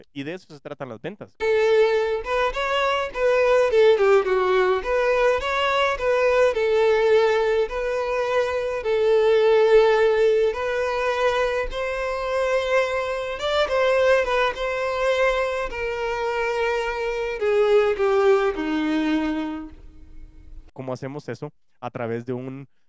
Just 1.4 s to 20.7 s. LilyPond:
\new Staff \with { instrumentName = "violin" } { \time 4/4 \tempo 4 = 105 a'4. b'8 cis''4 b'4 | a'8 g'8 fis'4 b'4 cis''4 | b'4 a'2 b'4~ | b'4 a'2. |
b'2 c''2~ | c''4 d''8 c''4 b'8 c''4~ | c''4 ais'2. | gis'4 g'4 dis'2 | }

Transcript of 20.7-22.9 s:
¿Cómo hacemos eso? A través de, un,